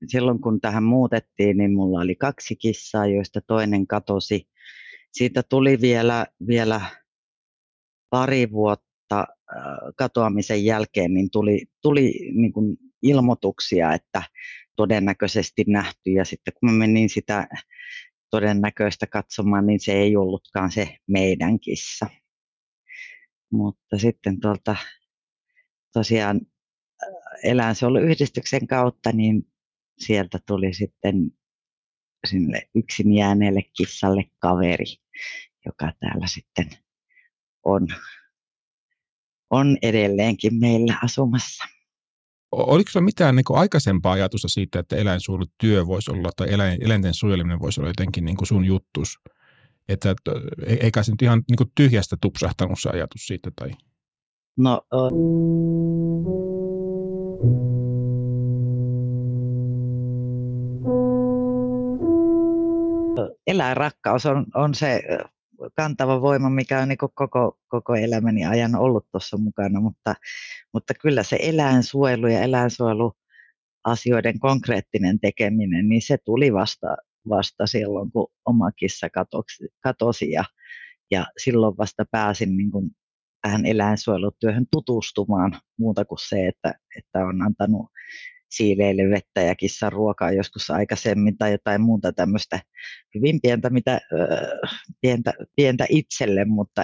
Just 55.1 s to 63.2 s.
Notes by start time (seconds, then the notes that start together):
55.10 E3
56.24 F#3
57.42 B2
60.84 B3
62.01 E4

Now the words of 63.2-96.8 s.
eläinrakkaus on, on se kantava voima, mikä on niin koko, koko elämäni ajan ollut tuossa mukana, mutta, mutta kyllä se eläinsuojelu ja eläinsuojelu asioiden konkreettinen tekeminen, niin se tuli vasta, vasta silloin, kun oma kissa katosi, katosi ja, ja silloin vasta pääsin niin kuin tähän eläinsuojelutyöhön tutustumaan muuta kuin se, että, että on antanut siileille vettä ja kissan ruokaa joskus aikaisemmin tai jotain muuta tämmöistä hyvin pientä, mitä, pientä, pientä itselle, mutta